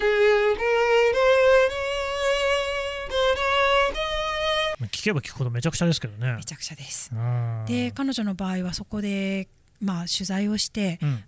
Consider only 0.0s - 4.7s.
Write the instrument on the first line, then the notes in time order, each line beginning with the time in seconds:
violin
0.00 G#4
0.58 A#4
1.13 C5
1.69 C#5
3.09 C5
3.35 C#5
3.94 D#5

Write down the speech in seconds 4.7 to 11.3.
聞けば聞くほどめちゃくちゃですけどね。めちゃくちゃです。うん。で彼女の場合はそこで、まあ、取材をして、うん。